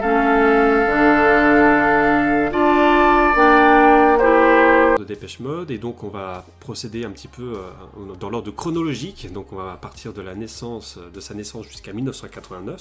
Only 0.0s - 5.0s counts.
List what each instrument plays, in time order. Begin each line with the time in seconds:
0.00 bassoon A3, clarinet C#4, oboe A4, flute F5
0.85 bassoon D3, clarinet D4
2.50 bassoon D4, clarinet F4, oboe D5, flute A5
3.34 bassoon A#3, clarinet D4, flute G5
4.19 clarinet E4, oboe G4, flute C5